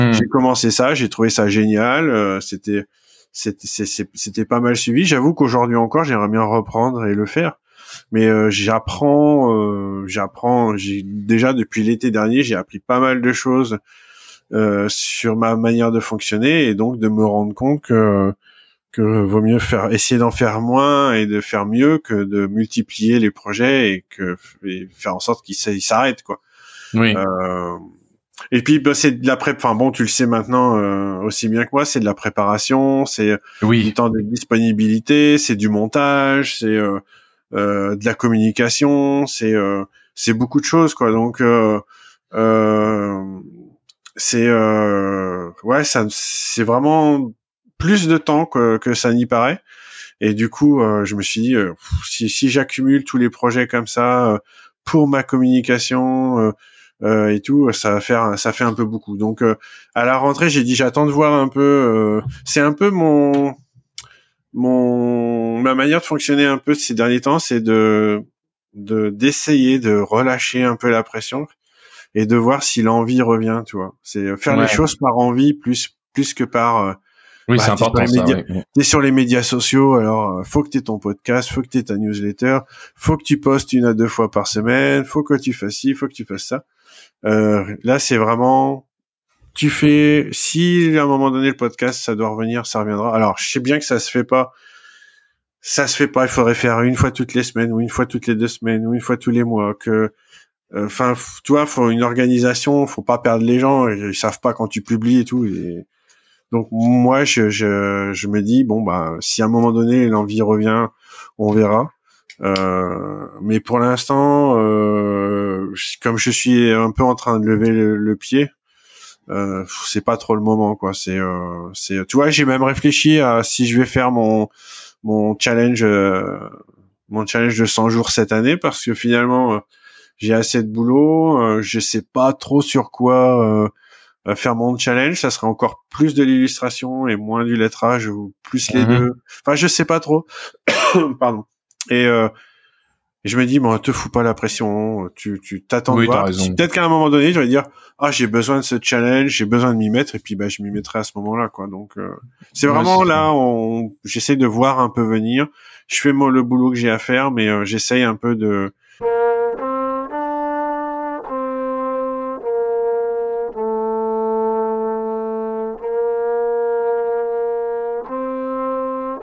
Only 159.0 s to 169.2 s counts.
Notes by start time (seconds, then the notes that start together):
159.01 A#3
159.58 C4
160.09 D4
161.28 C4
162.41 A#3
163.52 A3
165.78 A#3
168.07 C4